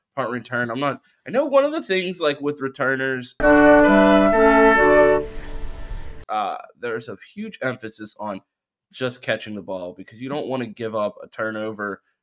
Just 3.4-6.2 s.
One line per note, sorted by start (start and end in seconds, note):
3.40 3.85 D3
3.40 4.34 D4
3.40 3.83 F#4
3.40 3.86 D5
3.83 4.32 G3
3.83 4.28 B4
3.83 4.76 E5
4.31 4.77 A3
4.31 4.75 C#4
4.31 5.22 A4
4.75 5.24 D3
4.75 5.20 F#4
4.75 5.21 D5